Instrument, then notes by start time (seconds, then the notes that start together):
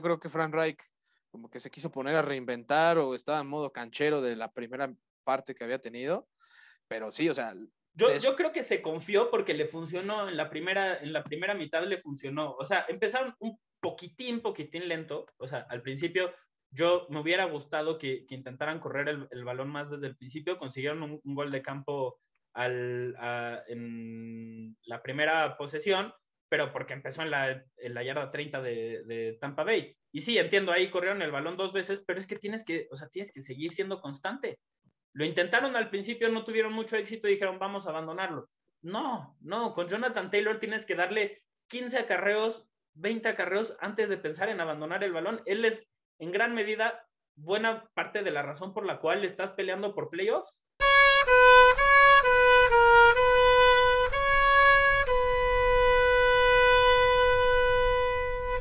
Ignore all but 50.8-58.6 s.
oboe
50.80 C#5
51.27 B4
51.77 C#5
52.23 B4
52.70 A#4
53.15 B4
54.12 C#5
55.06 B4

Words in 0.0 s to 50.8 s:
creo que Frank Reich como que se quiso poner a reinventar o estaba en modo canchero de la primera parte que había tenido. Pero sí, o sea. Yo, yo creo que se confió porque le funcionó en la primera, en la primera mitad le funcionó. O sea, empezaron un poquitín, poquitín lento. O sea, al principio yo me hubiera gustado que, intentaran correr el, balón más desde el principio. Consiguieron un, gol de campo al, en la primera posesión, pero porque empezó en la, en la yarda 30 de, de, Tampa Bay. Y sí, entiendo, ahí corrieron el balón dos veces, pero es que tienes que, o sea, tienes que seguir siendo constante. Lo intentaron al principio, no tuvieron mucho éxito dijeron, vamos a abandonarlo. No, no, con Jonathan Taylor tienes que darle 15 acarreos, 20 acarreos antes de pensar en abandonar el balón. Él es en gran medida buena parte de la razón por la cual estás peleando por playoffs.